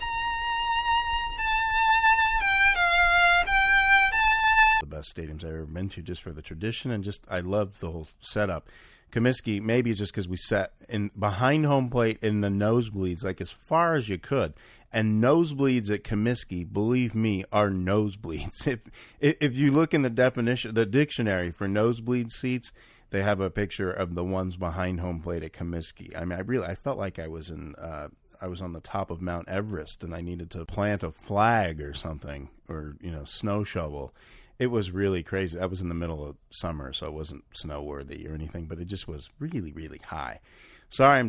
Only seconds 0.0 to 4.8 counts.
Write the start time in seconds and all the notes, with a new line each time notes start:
0.00 A#5
1.37 A5
2.40 G5
2.75 F5
3.46 G5
4.12 A5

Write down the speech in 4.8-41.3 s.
the best stadiums I've ever been to, just for the tradition and just I loved the whole setup. Comiskey, maybe it's just because we sat in behind home plate in the nosebleeds, like as far as you could. And nosebleeds at Comiskey, believe me, are nosebleeds. If if you look in the definition, the dictionary for nosebleed seats, they have a picture of the ones behind home plate at Comiskey. I mean, I really, I felt like I was in, uh, I was on the top of Mount Everest, and I needed to plant a flag or something, or you know, snow shovel it was really crazy. That was in the middle of summer, so it wasn't snow worthy or anything, but it just was really, really high. Sorry, I'm